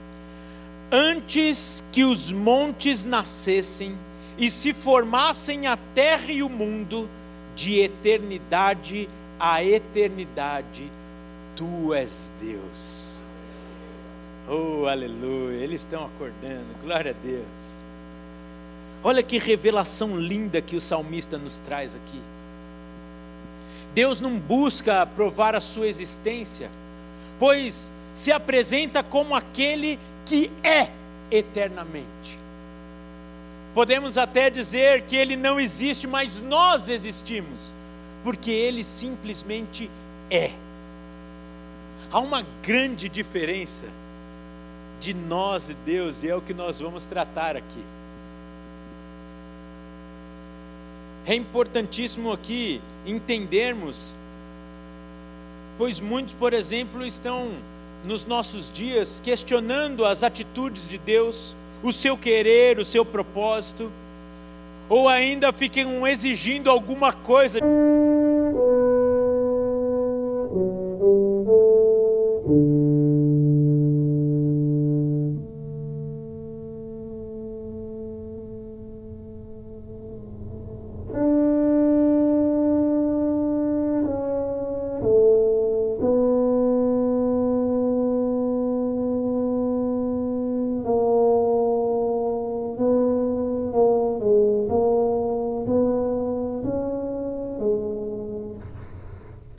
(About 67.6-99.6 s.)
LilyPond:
\new Staff \with { instrumentName = "tuba" } { \time 4/4 \tempo 4 = 62 d'4 b2 fis8 g8 | a4 d2. | a1~ | a2 d'2~ |
d'4 cis'4 a4 b4~ | b1 | ais2 b4 ais8 gis8 | ais4 b4 cis'4 gis4 | }